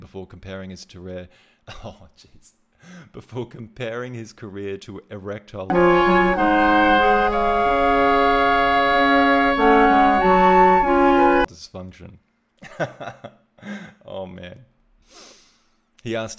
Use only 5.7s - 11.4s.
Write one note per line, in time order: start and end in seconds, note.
5.70 6.02 F3
5.70 6.34 F4
5.70 6.36 C#5
5.70 6.34 G#5
6.06 6.37 F#3
6.34 7.64 G#3
6.34 6.98 D#4
6.34 7.30 C5
6.34 7.30 F#5
6.99 9.54 G#4
7.30 11.13 C#5
7.30 9.56 F5
7.64 8.92 C#3
8.92 9.55 C#4
9.55 9.88 A3
9.55 10.17 C#4
9.55 10.20 F#5
9.89 10.21 G#3
10.17 10.81 F#3
10.17 10.81 F#4
10.17 10.82 A5
10.81 11.44 C#4
10.81 11.44 F4
10.81 11.44 G#5
11.17 11.44 B4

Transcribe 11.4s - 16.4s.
dysfunction. oh man. He asked